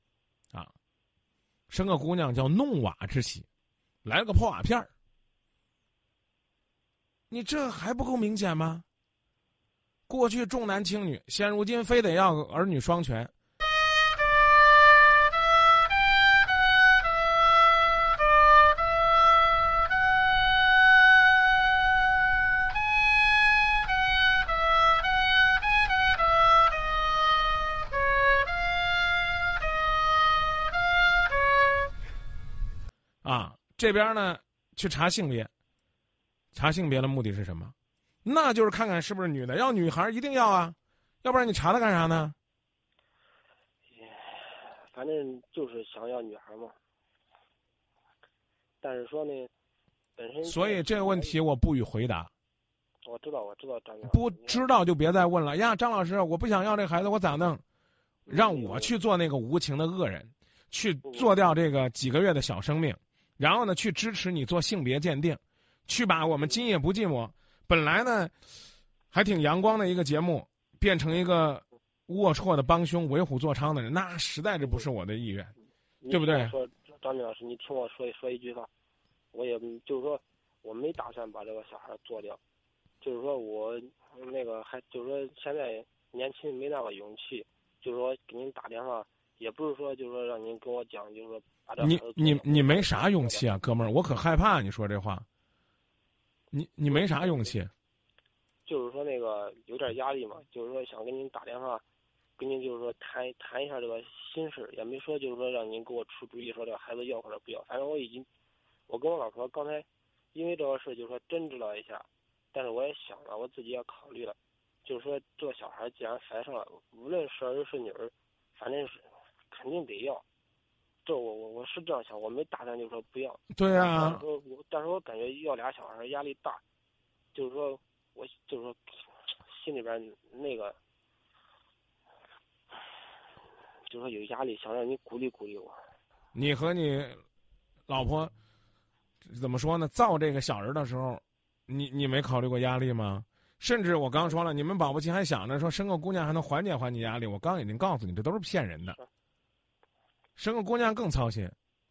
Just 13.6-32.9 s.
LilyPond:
\new Staff \with { instrumentName = "oboe" } { \time 4/4 \tempo 4 = 105 dis''4 d''2 e''4 | g''4 fis''4 e''2 | d''4 e''2 fis''4~ | fis''1 |
gis''2 fis''4 e''4 | fis''4 gis''8 fis''8 e''4 dis''4~ | dis''4 cis''4 f''2 | dis''2 f''4 cis''4 | }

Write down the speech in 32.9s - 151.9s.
啊，这边呢去查性别，查性别的目的是什么？那就是看看是不是女的，要女孩一定要啊，要不然你查它干啥呢？反正就是想要女孩嘛。但是说呢，本身所以这个问题我不予回答。我知道，我知道，张不知道就别再问了呀，张老师，我不想要这孩子，我咋弄？让我去做那个无情的恶人，去做掉这个几个月的小生命，然后呢，去支持你做性别鉴定，去把我们今夜不寂寞本来呢还挺阳光的一个节目，变成一个龌龊的帮凶、为虎作伥的人，那实在是不是我的意愿，对不对？说张明老师，你听我说一说一句话，我也就是说，我没打算把这个小孩做掉，就是说我那个还就是说现在年轻没那个勇气。就是说给您打电话，也不是说就是说让您跟我讲，就是说把这你你你没啥勇气啊，哥们儿，我可害怕你说这话。你你没啥勇气。就是说那个有点压力嘛，就是说想跟您打电话，跟您就是说谈谈一下这个心事，也没说就是说让您给我出主意，说这个孩子要或者不要。反正我已经，我跟我老婆刚才因为这个事就是说争执了一下，但是我也想了，我自己也考虑了。就是说，这个小孩既然怀上了，无论是儿是女儿，反正是肯定得要。这我我我是这样想，我没打算就说不要。对啊。说我，但是我感觉要俩小孩压力大，就是说，我就是说，心里边那个，就是说有压力，想让你鼓励鼓励我。你和你老婆怎么说呢？造这个小人的时候，你你没考虑过压力吗？甚至我刚说了，你们保不齐还想着说生个姑娘还能缓解缓解压力。我刚已经告诉你，这都是骗人的。生个姑娘更操心，